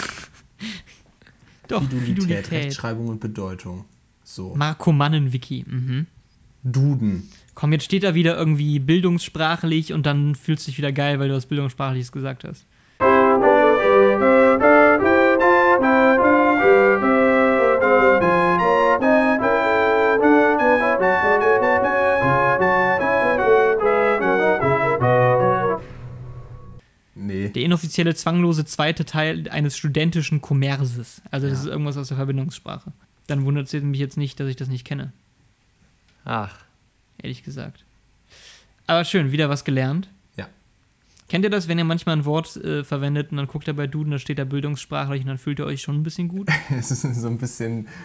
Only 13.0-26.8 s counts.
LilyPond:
<<
  \new Staff \with { instrumentName = "trumpet" } { \time 4/4 \tempo 4 = 150 c''4 d''2 e''4 | f''4 g''4 a''4 g''4 | f''2 e''2 | f''4 gis''4 ais''4 gis''4 |
g''2 fis''4 gis''4 | a''4 gis''8 a''8 gis''2 | a''4 gis''4 fis''4 e''4 | fis''4 e''4 dis''4 cis''4 | }
  \new Staff \with { instrumentName = "horn" } { \time 4/4 g'4. a'8 b'4 c''4 | d''4 c''2.~ | c''4 b'4 c''2~ | c''2 cis''4 dis''4 |
ais'8 a'2~ a'8 b'8 cis''8~ | cis''8 d''8 cis''2.~ | cis''2. b'4 | ais'4 gis'8 ais'8 b'4. ais'8 | }
  \new Staff \with { instrumentName = "trombone" } { \time 4/4 e'4 d'4 g'2 | a'4 g'4 f'4 e'4 | f'4 g'2. | c'4 f'2 dis'4 |
e'2 d'4. e'8 | fis'2. f'4 | fis'4 e'4 fis'4 gis'4 | cis'8 dis'8 e'4 fis'4.~ fis'16 e'16 | }
  \new Staff \with { instrumentName = "tuba" } { \time 4/4 c'4 b4 g4 c'4 | d'4 e'4 f'4 c'4 | d'4 g4 c'4. ais8 | gis8 g8 f4 ais4 c'4 |
cis'2 d'4 b4 | fis8 gis8 a8 b8 cis'4 cis4 | fis4 cis'8 b8 a4 gis4 | fis4 cis4 b,4 fis4 | }
>>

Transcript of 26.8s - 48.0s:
Nee. Der inoffizielle, zwanglose zweite Teil eines studentischen Kommerses. Also, das Ja. ist irgendwas aus der Verbindungssprache. Dann wundert es mich jetzt nicht, dass ich das nicht kenne, Ach, ehrlich gesagt. Aber schön, wieder was gelernt. Ja. Kennt ihr das, wenn ihr manchmal ein Wort äh, verwendet und dann guckt ihr bei Duden, da steht da bildungssprachlich und dann fühlt ihr euch schon ein bisschen gut? Es ist so ein bisschen,